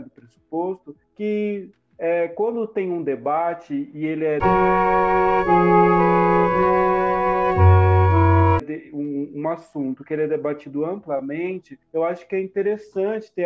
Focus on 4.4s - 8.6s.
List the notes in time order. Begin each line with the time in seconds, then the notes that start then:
4.40 F#3 F#4 A#4 C#5
5.44 F3 G#4
5.96 B4
6.51 F#3 F#4
7.55 F#2 A#4
8.08 E4